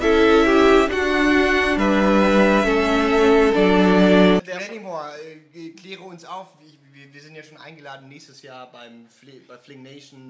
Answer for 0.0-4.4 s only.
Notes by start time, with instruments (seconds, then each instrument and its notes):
0.00 cello C#4, viola E4, violin A4 E5
0.45 violin G4
0.88 viola D4, cello D4, violin F#4 F#5
1.76 cello G3, violin B4 E5
2.63 cello A3, viola C#4, violin A4
3.53 cello F#3, viola D4, violin D5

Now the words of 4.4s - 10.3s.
Der Flanimore, äh, kläre uns auf. Ich, wir, wir sind ja schon eingeladen nächstes Jahr beim Fli bei Fling Nation.